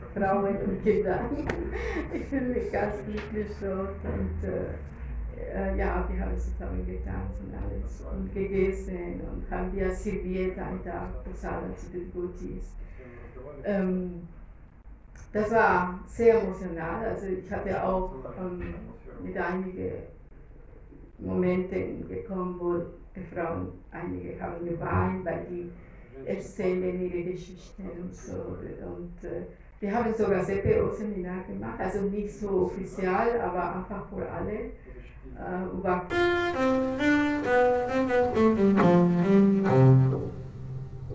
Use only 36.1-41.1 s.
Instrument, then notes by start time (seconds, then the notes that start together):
double bass
36.10 F4
36.53 C4
36.98 D4
37.45 B3
37.88 C4
38.07 B3
38.35 A3
38.56 G3
38.81 F3
39.22 G3
39.68 C3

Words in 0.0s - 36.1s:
Frauen und Kinder. Ich fühle mich ganz glücklich dort und äh, äh, ja, wir haben zusammen getanzt und alles und gegessen und haben wir serviert einen Tag Prasadam zu den Goutis. Ähm, das war sehr emotional, also ich hatte auch ähm, mit einigen Momenten gekommen, wo die Frauen, einige haben geweint, weil die erzählen ihre Geschichten und so. Und äh, wir haben sogar CPO-Seminar gemacht, also nicht so offiziell, aber einfach für alle, äh, über